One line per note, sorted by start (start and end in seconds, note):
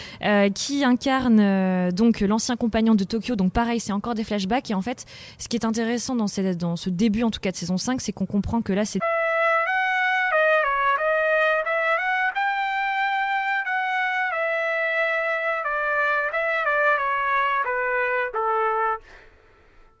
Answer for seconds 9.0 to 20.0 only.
9.00 9.66 E5
9.66 10.31 F#5
10.31 10.63 D#5
10.63 10.97 C#5
10.97 11.64 D#5
11.65 11.97 E5
11.97 12.31 F#5
12.34 13.65 G5
13.65 14.31 F#5
14.31 15.63 E5
15.63 16.30 D5
16.32 16.65 E5
16.65 16.97 D5
16.97 17.64 C#5
17.65 18.31 B4
18.34 19.00 A4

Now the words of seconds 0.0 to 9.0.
euh, qui incarne donc l'ancien compagnon de Tokyo. Donc pareil, c'est encore des flashbacks. Et en fait, ce qui est intéressant dans, dans ce début, en tout cas de saison 5, c'est qu'on comprend que là, c'est